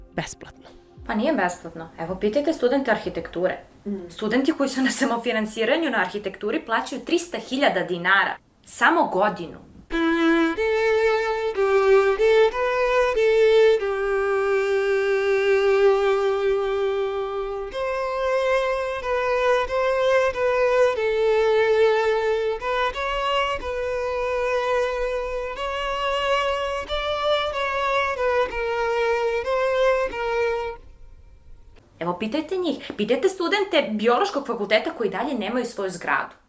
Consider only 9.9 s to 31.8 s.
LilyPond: \new Staff \with { instrumentName = "violin" } { \time 4/4 \tempo 4 = 92 e'4 a'4. g'4 a'8 | b'4 a'4 g'2~ | g'1 | c''2 b'4 c''4 |
b'4 a'2~ a'8 b'8 | cis''4 b'2. | cis''2 d''4 cis''4 | b'8 ais'4. c''4 ais'4 | }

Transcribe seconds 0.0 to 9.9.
besplatno. Pa nije besplatno. Evo, pitajte studente arhitekture. Mm. Studenti koji su na samofinansiranju na arhitekturi plaćaju 300.000 dinara. Samo godinu.